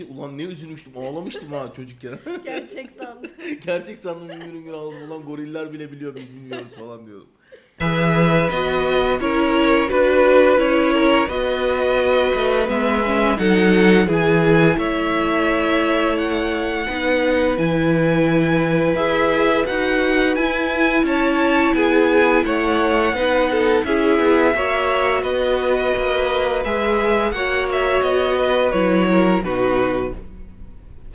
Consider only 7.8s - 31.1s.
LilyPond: <<
  \new Staff \with { instrumentName = "violin" } { \time 4/4 \tempo 4 = 86 e''4 dis''4 cis''4 b'4 | cis''4 dis''2 e''4 | fis''4 gis''4 e''2 | fis''2 gis''2 |
e''4 fis''4 gis''4 a''4 | gis''4 fis''2 e''4~ | e''4 dis''2 e''4 | fis''8 e''8 dis''4 cis''4 b'4 | }
  \new Staff \with { instrumentName = "violin" } { \time 4/4 b'2 ais'4 b'4~ | b'8 ais'8 b'2. | a'4 gis'4 cis''2~ | cis''4 b'2.~ |
b'2. cis''4 | gis'4 cis''4 b'8 a'8 gis'4 | cis''4 b'2. | cis''4. b'4 ais'8 fis'4 | }
  \new Staff \with { instrumentName = "viola" } { \time 4/4 gis'4 fis'4 e'4 fis'4 | e'4 fis'2 b8 cis'8 | dis'4 e'2.~ | e'4 dis'4 e'2 |
gis'4 fis'4 e'2~ | e'2 dis'4 e'4 | fis'2. gis'4 | fis'2 e'4 dis'4 | }
  \new Staff \with { instrumentName = "cello" } { \time 4/4 e4 b4 cis'4 d'4 | cis'4 b4. a8 gis4 | fis4 e4 a2~ | a4 b4 e2 |
e'4 dis'4 e'4 cis'4 | b4 a4 b4 cis'8 b8 | ais4 b4 ais4 gis4 | ais4 b4 fis4 b,4 | }
>>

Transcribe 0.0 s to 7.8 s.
Ulan ne üzülmüştüm ağlamıştım ha çocukken. Gerçek sandım. Gerçek sandım üngür üngür ağladım. Ulan goriller bile biliyor biz bilmiyoruz falan diyordum.